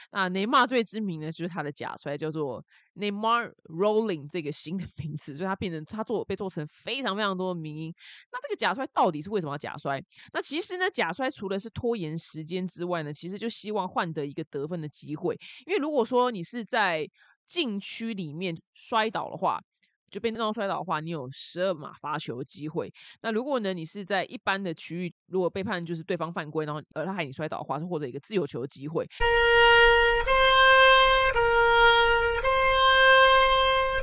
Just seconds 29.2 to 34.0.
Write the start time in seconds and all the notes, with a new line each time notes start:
29.20 A#4
30.26 C5
31.34 A#4
32.43 C5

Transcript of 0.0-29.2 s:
那内马尔最知名的就是他的假摔，叫做 Neymar Rolling 这个新的名词，所以他变成他做被做成非常非常多的名音。那这个假摔到底是为什么要假摔？那其实呢，假摔除了是拖延时间之外呢，其实就希望换得一个得分的机会。因为如果说你是在禁区里面摔倒的话，就被那种摔倒的话，你有十二码罚球机会。那如果呢，你是在一般的区域，如果被判就是对方犯规，然后呃他害你摔倒的话，是获得一个自由球的机会。